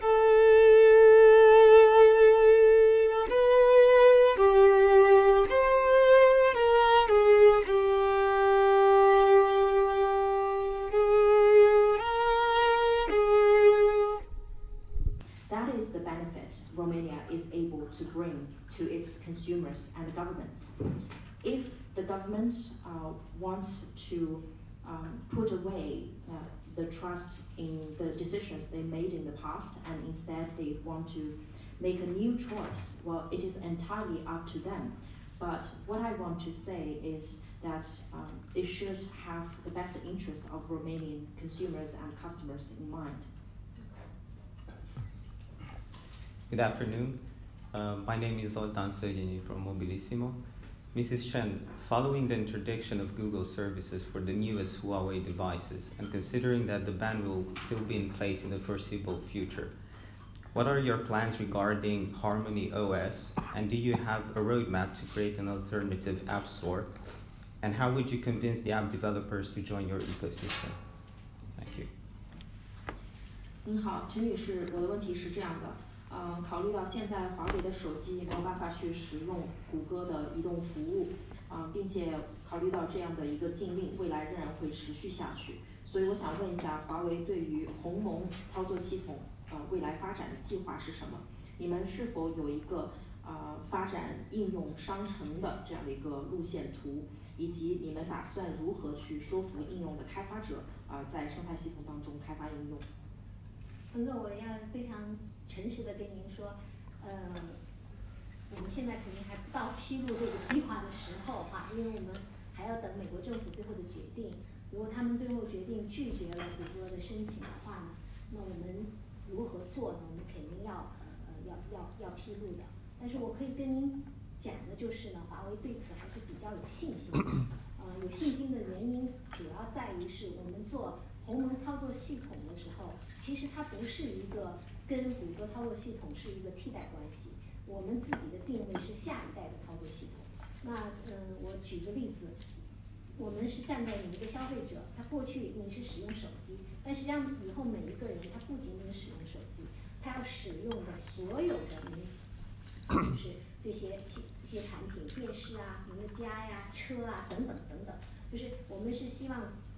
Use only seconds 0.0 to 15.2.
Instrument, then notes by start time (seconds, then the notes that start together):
violin
0.00 A4
3.30 B4
4.36 G4
5.49 C5
6.54 A#4
7.08 G#4
7.66 G4
10.90 G#4
11.99 A#4
13.10 G#4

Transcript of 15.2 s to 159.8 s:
That is the benefit Romania is able to bring to its consumers and governments. If the government uh, wants to um, put away uh, the trust in the decisions they made in the past and instead they want to make a new choice, well, it is entirely up to them. But what I want to say is that um, it should have the best interest of Romanian consumers and customers in mind. Good afternoon. Uh, my name is Zoltan Săgini from Mobilissimo. Mrs. Chen, following the introduction of Google services for the newest Huawei devices and considering that the ban will still be in place in the foreseeable future, what are your plans regarding Harmony OS and do you have a roadmap to create an alternative app store? And how would you convince the app developers to join your ecosystem? Thank you. 您好，陈女士，我的问题是这样的。嗯，考虑到现在华为的手机没有办法去使用谷歌的移动服务，啊，并且考虑到这样的一个禁令未来仍然会持续下去，所以我想问一下，华为对于鸿蒙操作系统，呃，未来发展的计划是什么？你们是否有一个呃发展应用商城的这样的一个路线图，以及你们打算如何去说服应用的开发者啊，在生态系统当中开发应用？那我要非常诚实的跟您说，呃，我们现在肯定还不到披露这个计划的时候哈，因为我们还要等美国政府最后的决定。如果他们最后决定拒绝了谷歌的申请的话呢，那我们如何做呢？我们肯定要呃要要要披露的。但是我可以跟您讲的就是呢，华为对此还是比较有信心的。呃，有信心的原因主要在于是我们做。鸿蒙操作系统的时候，其实它不是一个跟谷歌操作系统是一个替代关系。我们自己的定位是下一代的操作系统。那嗯，我举个例子，我们是站在一个消费者，他过去你是使用手机，但实际上以后每一个人他不仅仅使用手机，他要使用的所有的你就是这些这些产品，电视啊、您的家呀、车啊等等等等，就是我们是希望。